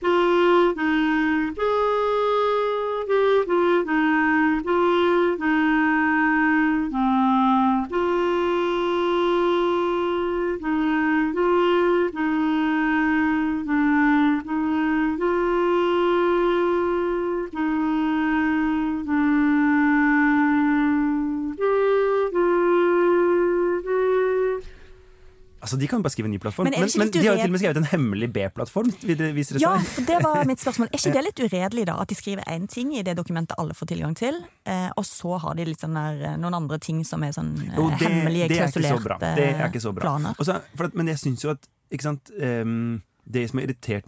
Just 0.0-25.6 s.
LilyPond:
\new Staff \with { instrumentName = "clarinet" } { \time 4/4 \tempo 4 = 78 f'4 dis'4 gis'2 | g'8 f'8 dis'4 f'4 dis'4~ | dis'4 c'4~ c'16 f'4.~ f'16~ | f'4.~ f'16 dis'4 f'4 dis'16~ |
dis'4.~ dis'16 d'4 dis'4 f'16~ | f'2~ f'8. dis'4~ dis'16~ | dis'8. d'2.~ d'16 | g'4 f'2 fis'4 | }